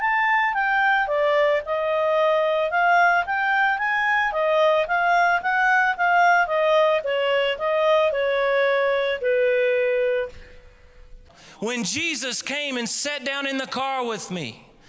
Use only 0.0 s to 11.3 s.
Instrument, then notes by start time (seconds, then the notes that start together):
clarinet
0.00 A5
0.53 G5
1.07 D5
1.65 D#5
2.70 F5
3.25 G5
3.78 G#5
4.32 D#5
4.87 F5
5.41 F#5
5.97 F5
6.46 D#5
7.03 C#5
7.58 D#5
8.11 C#5
9.21 B4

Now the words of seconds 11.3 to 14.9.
when Jesus came and sat down in the car with me